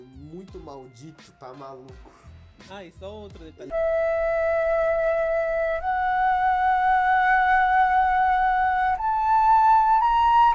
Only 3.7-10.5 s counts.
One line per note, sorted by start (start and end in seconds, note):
3.70 5.80 E5
5.80 8.96 F#5
8.97 10.01 A5
10.01 10.53 A#5